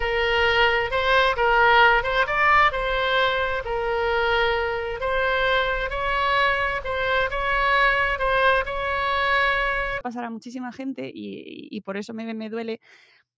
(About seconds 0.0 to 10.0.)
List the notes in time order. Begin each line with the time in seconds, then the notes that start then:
0.00 A#4
0.90 C5
1.36 A#4
2.03 C5
2.26 D5
2.71 C5
3.64 A#4
5.00 C5
5.90 C#5
6.84 C5
7.30 C#5
8.18 C5
8.65 C#5